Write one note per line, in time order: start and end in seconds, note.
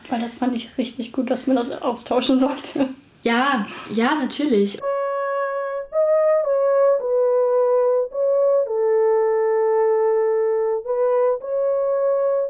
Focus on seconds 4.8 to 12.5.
4.80 5.88 C#5
5.92 6.44 D#5
6.44 6.99 C#5
7.00 8.10 B4
8.11 8.66 C#5
8.66 10.84 A4
10.84 11.39 B4
11.41 12.50 C#5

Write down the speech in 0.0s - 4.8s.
Weil das fand ich richtig gut, dass man das austauschen sollte. Ja, ja, natürlich.